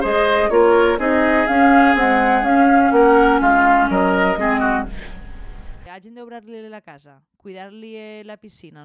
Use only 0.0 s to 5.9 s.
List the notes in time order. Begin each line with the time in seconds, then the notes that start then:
0.00 G#3 G#4 C5 D#5
0.49 A#3 F4 A#4 C#5
0.98 C4 D#4 G#4 D#5
1.47 C#4 F5
1.94 G#3 C4 F#5
2.42 C#4 F5
2.91 A#3 A#4 F#5
3.40 G#3 F4 F5
3.89 F#3 A#4 D#5
4.36 G#3 C4 G#4
4.59 F#4